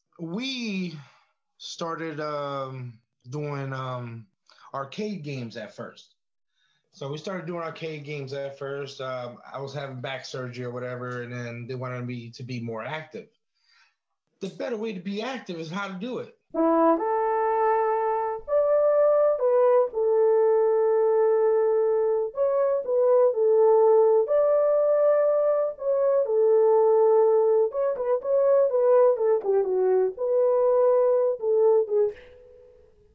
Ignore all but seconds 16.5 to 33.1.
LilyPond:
\new Staff \with { instrumentName = "horn" } { \time 4/4 \tempo 4 = 123 e'4 a'2. | d''2 b'4 a'4~ | a'1 | cis''4 b'4 a'2 |
d''2. cis''4 | a'2. cis''8 b'8 | cis''4 b'4 a'8 g'8 fis'4 | b'2~ b'8 a'4 gis'8 | }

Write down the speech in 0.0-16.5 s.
we started um, doing um, arcade games at first. So we started doing arcade games at first. Um, I was having back surgery or whatever, and then they wanted me to be more active. The better way to be active is how to do it.